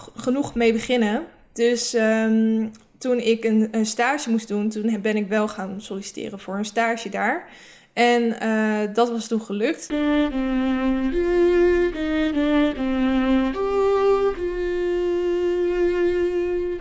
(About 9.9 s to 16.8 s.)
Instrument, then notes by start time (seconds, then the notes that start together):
viola
9.90 D4
10.31 C4
11.12 F4
11.93 D#4
12.33 D4
12.76 C4
13.53 G4
14.36 F4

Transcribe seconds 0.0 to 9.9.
genoeg mee beginnen. Dus um, toen ik een, een stage moest doen, toen ben ik wel gaan solliciteren voor een stage daar. En uh, dat was toen gelukt.